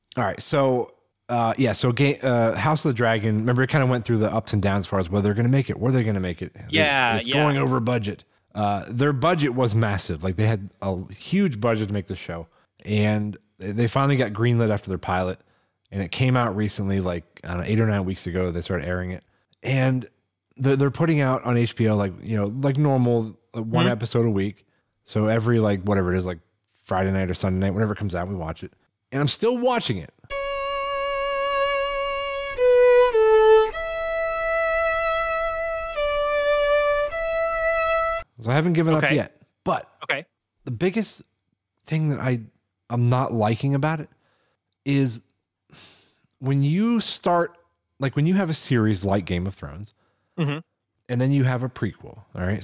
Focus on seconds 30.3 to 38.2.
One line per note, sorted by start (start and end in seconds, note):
30.30 32.56 C#5
32.56 33.12 B4
33.12 33.69 A4
33.73 35.95 E5
35.95 37.08 D5
37.11 38.22 E5